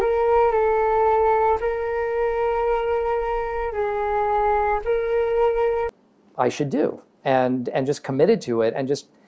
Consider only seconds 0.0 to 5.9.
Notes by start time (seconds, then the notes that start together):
0.00 A#4
0.51 A4
1.60 A#4
3.73 G#4
4.85 A#4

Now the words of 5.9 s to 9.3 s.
I should do, and and just committed to it, and just